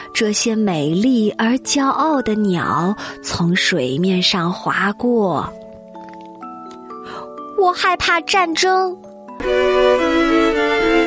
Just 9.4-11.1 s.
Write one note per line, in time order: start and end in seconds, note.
9.40 10.00 B3
9.40 9.98 F#4
9.40 10.23 B4
9.46 9.98 D5
9.98 10.51 C#4
9.98 10.53 E4
9.98 10.54 E5
10.28 11.07 A4
10.51 10.79 D4
10.51 10.81 D4
10.51 11.07 F5
10.81 11.07 C4
10.81 11.07 E4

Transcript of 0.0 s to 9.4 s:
这些美丽而骄傲的鸟从水面上划过。”我害怕战争，